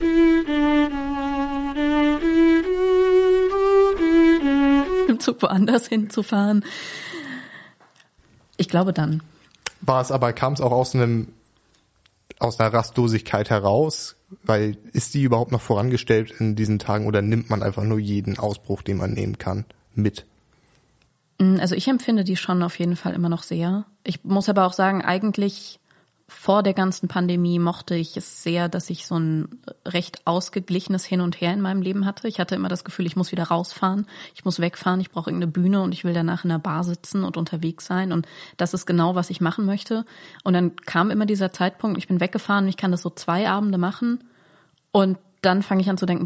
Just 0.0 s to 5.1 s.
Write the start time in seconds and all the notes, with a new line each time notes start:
0.01 E4
0.45 D4
0.90 C#4
1.74 D4
2.21 E4
2.63 F#4
3.49 G4
3.98 E4
4.40 C#4
4.85 F#4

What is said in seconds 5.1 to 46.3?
dem Zug woanders hinzufahren? Ich glaube dann. War es aber, kam es auch aus einem, aus einer Rastlosigkeit heraus? Weil ist die überhaupt noch vorangestellt in diesen Tagen oder nimmt man einfach nur jeden Ausbruch, den man nehmen kann, mit? Also ich empfinde die schon auf jeden Fall immer noch sehr. Ich muss aber auch sagen, eigentlich vor der ganzen Pandemie mochte ich es sehr, dass ich so ein recht ausgeglichenes Hin und Her in meinem Leben hatte. Ich hatte immer das Gefühl, ich muss wieder rausfahren, ich muss wegfahren, ich brauche irgendeine Bühne und ich will danach in der Bar sitzen und unterwegs sein. Und das ist genau, was ich machen möchte. Und dann kam immer dieser Zeitpunkt, ich bin weggefahren und ich kann das so zwei Abende machen. Und dann fange ich an zu denken,